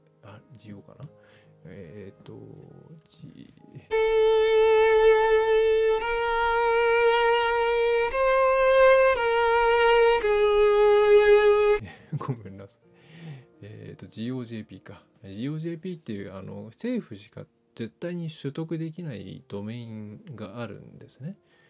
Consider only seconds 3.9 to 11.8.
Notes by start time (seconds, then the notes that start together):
3.90 A4
6.00 A#4
8.11 C5
9.15 A#4
10.21 G#4